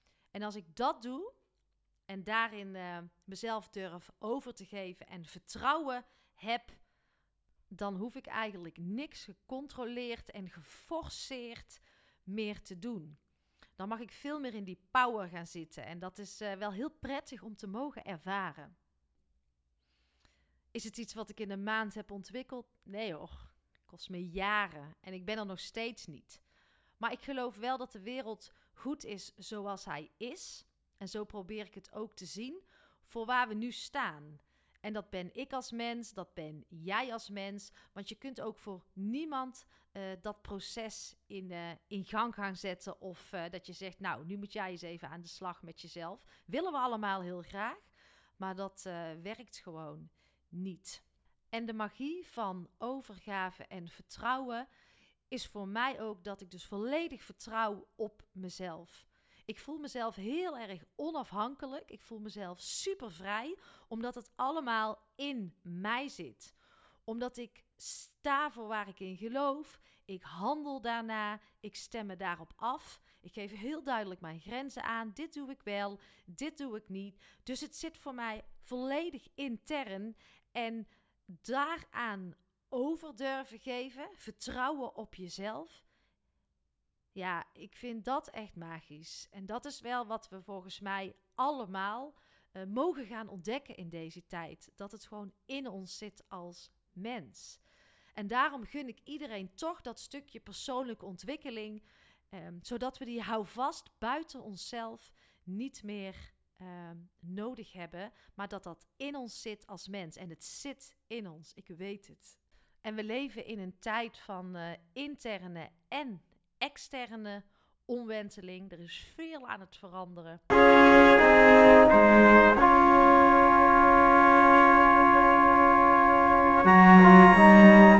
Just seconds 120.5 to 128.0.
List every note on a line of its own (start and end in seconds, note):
120.50 121.18 C#4
120.50 121.18 F4
120.50 121.87 G#4
120.50 121.20 C#5
121.18 121.89 C4
121.18 122.55 D#4
121.18 126.65 G#5
121.89 122.57 G#3
121.89 122.55 C5
122.55 126.64 C#4
122.55 126.65 F4
122.55 128.00 C#5
126.64 127.32 F#3
126.64 126.99 F#4
126.64 128.00 A#5
127.02 127.36 F4
127.33 128.00 G3
127.33 128.00 D#4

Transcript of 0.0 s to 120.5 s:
En als ik dat doe en daarin uh, mezelf durf over te geven en vertrouwen heb dan hoef ik eigenlijk niks gecontroleerd en geforceerd meer te doen. Dan mag ik veel meer in die power gaan zitten en dat is uh, wel heel prettig om te mogen ervaren. Is het iets wat ik in een maand heb ontwikkeld? Nee hoor, het kost me jaren en ik ben er nog steeds niet. Maar ik geloof wel dat de wereld goed is zoals hij is. En zo probeer ik het ook te zien voor waar we nu staan. En dat ben ik als mens, dat ben jij als mens. Want je kunt ook voor niemand uh, dat proces in, uh, in gang gaan zetten. Of uh, dat je zegt, nou, nu moet jij eens even aan de slag met jezelf. Willen we allemaal heel graag, maar dat werkt gewoon niet. En de magie van overgave en vertrouwen is voor mij ook dat ik dus volledig vertrouw op mezelf. Ik voel mezelf heel erg onafhankelijk. Ik voel mezelf super vrij, omdat het allemaal in mij zit. Omdat ik sta voor waar ik in geloof. Ik handel daarna. Ik stem me daarop af. Ik geef heel duidelijk mijn grenzen aan. Dit doe ik wel, dit doe ik niet. Dus het zit voor mij volledig intern. En daaraan over durven geven, vertrouwen op jezelf, ja, ik vind dat echt magisch. En dat is wel wat we volgens mij allemaal uh, mogen gaan ontdekken in deze tijd. Dat het gewoon in ons zit als mens. En daarom gun ik iedereen toch dat stukje persoonlijke ontwikkeling. Um, zodat we die houvast buiten onszelf niet meer ehm, nodig hebben, maar dat dat in ons zit als mens. En het zit in ons, ik weet het. En we leven in een tijd van uh, interne en externe omwenteling. Er is veel aan het veranderen.